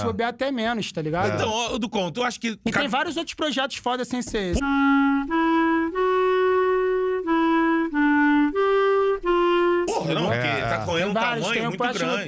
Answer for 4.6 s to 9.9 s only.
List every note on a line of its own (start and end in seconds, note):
4.60 5.26 C#4
5.27 5.91 E4
5.91 7.23 F#4
7.23 7.89 E4
7.90 8.52 D4
8.52 9.18 G4
9.23 9.87 F4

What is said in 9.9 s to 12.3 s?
Porra, não, porque tá correndo um Tem vários, tamanho tem o muito Plástico no grande.